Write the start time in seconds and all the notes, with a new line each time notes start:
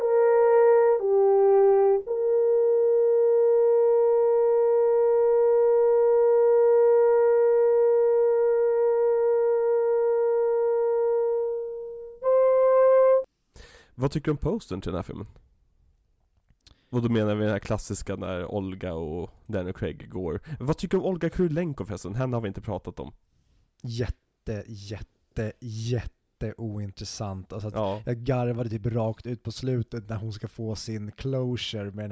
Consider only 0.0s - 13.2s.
0.00 A#4
0.99 G4
2.06 A#4
12.21 C5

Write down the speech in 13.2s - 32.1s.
Vad tycker du om postern till den här filmen? Och då menar vi den här klassiska när Olga och Daniel Craig går. Vad tycker du om Olga Kurylenko förresten? Henne har vi inte pratat om. Jätte, jätte, jätte ointressant. Alltså Ja. Jag garvade typ rakt ut på slutet när hon ska få sin closure med den